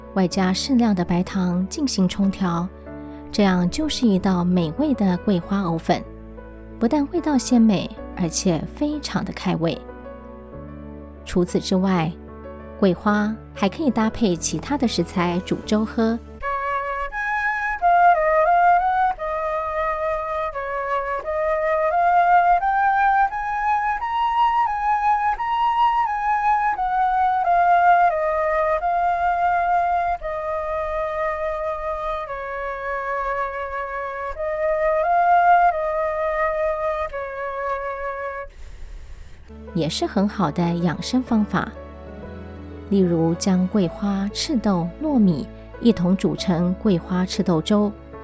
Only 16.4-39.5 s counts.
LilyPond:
\new Staff \with { instrumentName = "flute" } { \time 4/4 \tempo 4 = 87 cis''4 gis''4 f''8 dis''8 f''8 fis''8 | dis''2 cis''4 dis''4 | f''4 g''4 gis''4 ais''4 | gis''4 ais''4 gis''4 fis''4 |
f''4 dis''4 f''2 | dis''2. cis''4~ | cis''2 dis''4 f''4 | dis''2 cis''2 | }